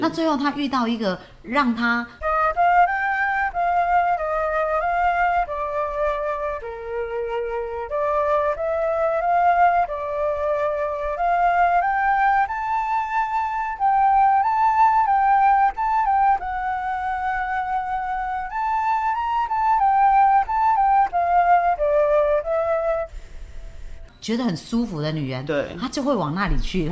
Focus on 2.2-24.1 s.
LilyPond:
\new Staff \with { instrumentName = "flute" } { \time 4/4 \tempo 4 = 92 dis''8 f''8 g''4 f''4 dis''4 | f''4 d''4.~ d''16 ais'4~ ais'16~ | ais'8. d''4 e''4 f''4 d''16~ | d''4.~ d''16 f''4 g''4 a''16~ |
a''4.~ a''16 g''4 a''4 g''16~ | g''8. a''8 g''8 fis''2~ fis''16~ | fis''4 a''4 ais''8 a''8 g''4 | a''8 g''8 f''4 d''4 e''4 | }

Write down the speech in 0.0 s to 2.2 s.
那最后他遇到一个让他。